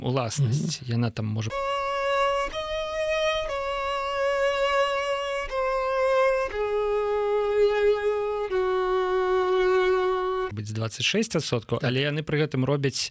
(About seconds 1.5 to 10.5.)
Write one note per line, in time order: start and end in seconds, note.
1.50 2.50 C#5
2.52 3.48 D#5
3.48 5.48 C#5
5.49 6.49 C5
6.51 8.50 G#4
8.50 10.50 F#4